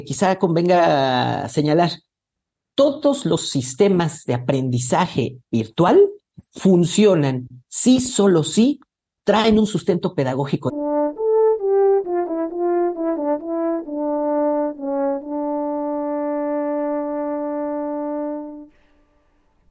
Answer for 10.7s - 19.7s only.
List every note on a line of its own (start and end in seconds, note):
10.70 11.15 D4
11.16 11.59 A4
11.59 12.04 G4
12.04 12.26 F4
12.26 12.49 E4
12.50 12.95 F4
12.95 13.16 E4
13.16 13.39 D4
13.39 13.84 E4
13.86 14.76 D4
14.76 15.20 C#4
15.20 18.70 D4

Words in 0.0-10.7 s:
quizá convenga señalar, todos los sistemas de aprendizaje virtual funcionan si solo si traen un sustento pedagógico